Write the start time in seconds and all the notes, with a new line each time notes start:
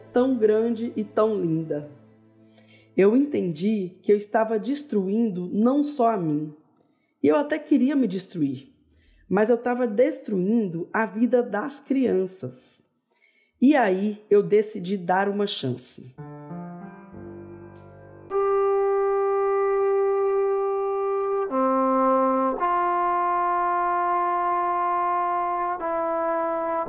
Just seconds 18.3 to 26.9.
18.30 G4
21.49 C4
22.59 F4
25.79 E4